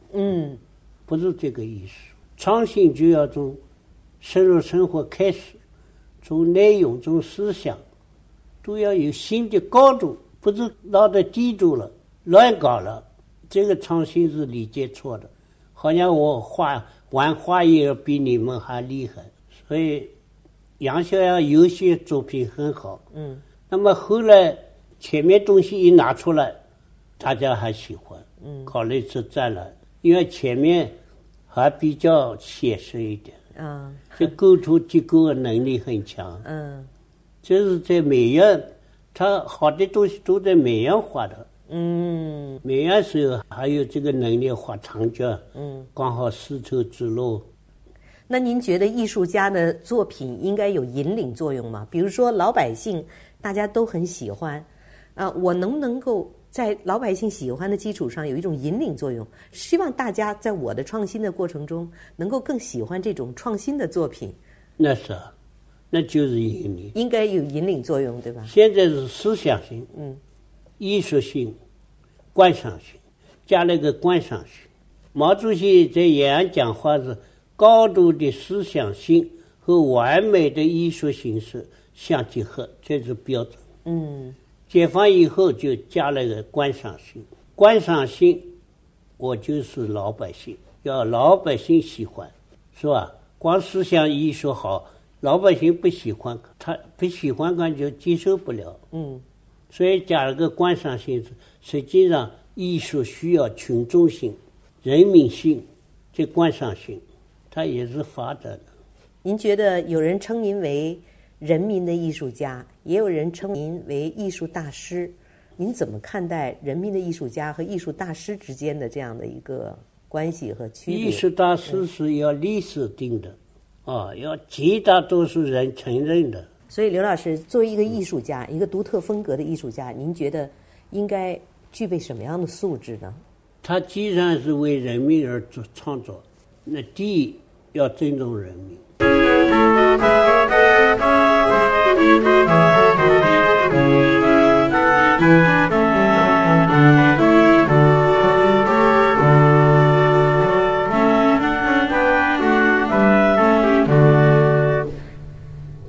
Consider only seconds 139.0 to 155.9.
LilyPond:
<<
  \new Staff \with { instrumentName = "clarinet" } { \time 4/4 \tempo 4 = 121 cis''4. dis''8 e''4 fis''4 | e''4. dis''8 cis''8 dis''8 e''4 | dis''4. cis''4 e''4 fis''8~ | fis''8 gis''4 e''2 fis''8~ |
fis''8 e''4 d''2 cis''8~ | cis''8 d''2.~ d''8 | e''4 fis''4 g''4 fis''4 | e''2 d''2 | }
  \new Staff \with { instrumentName = "trumpet" } { \time 4/4 gis'4 a'4 b'8 cis''8 dis''4 | cis''4 c''4 cis''8 c''8 cis''4 | c''16 a'16 c''4 gis'2 a'8~ | a'8 b'4 a'2~ a'8 |
b'8 cis''4 a'2~ a'8~ | a'1~ | a'2 b'4 fis'4 | b'4 a'8 g'8 fis'2 | }
  \new Staff \with { instrumentName = "viola" } { \time 4/4 e'4. fis'8 gis'4 a'4 | gis'4.~ gis'16 fis'16 e'8 fis'8 gis'8 a'8 | fis'8 dis'8 gis'16 fis'16 e'2~ e'8 | dis'8 e'8 d'8 cis'2 d'8~ |
d'8 e'4 fis'2 g'8~ | g'8 fis'2.~ fis'8 | cis'4 d'2.~ | d'4 cis'4 a2 | }
  \new Staff \with { instrumentName = "double bass" } { \time 4/4 cis'8 b8 a4 gis8 ais8 b8 c'8 | cis'4 gis4 a4 e8 fis8 | dis8 gis4 cis4 cis'4 b8~ | b8 e4 a8 g8 fis8 e8 d8~ |
d8 a4 d4 fis8 g8 a8~ | a8 d2~ d8 fis4 | a4 d'8 cis'8 b4 a4 | g4 a4 d2 | }
>>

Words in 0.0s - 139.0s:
嗯，不是这个意思。创新就要从深入生活开始，从内容、从思想，都要有新的高度，不是老在低度了，乱搞了。这个创新是理解错的。好像我画玩画艺比你们还厉害，所以杨逍遥有些作品很好。嗯，那么后来前面东西一拿出来，大家还喜欢。嗯，考虑是展览，因为前面还比较写实一点。嗯，这构图结构能力很强。嗯，就是在美院，他好的东西都在美院画的。嗯，美院时候还有这个能力画长卷，嗯，刚好丝绸之路。那您觉得艺术家的作品应该有引领作用吗？比如说老百姓大家都很喜欢，啊，我能不能够在老百姓喜欢的基础上有一种引领作用？希望大家在我的创新的过程中能够更喜欢这种创新的作品。那是，那就是引领。应该有引领作用，对吧？现在是思想性，嗯，艺术性。观赏性，加了个观赏性。毛主席在延安讲话是高度的思想性和完美的艺术形式相结合，这是标准。嗯，解放以后就加了个观赏性。观赏性，我就是老百姓，要老百姓喜欢，是吧？光思想艺术好，老百姓不喜欢，他不喜欢，感觉接受不了。嗯。所以加了个观赏性，实际上艺术需要群众性、人民性，这观赏性，它也是发展的。您觉得有人称您为人民的艺术家，也有人称您为艺术大师，您怎么看待人民的艺术家和艺术大师之间的这样的一个关系和区别？艺术大师是要历史定的，啊，要绝大多数人承认的。所以，刘老师作为一个艺术家，一个独特风格的艺术家，您觉得应该具备什么样的素质呢？他既然是为人民而做创作，那第一要尊重人民，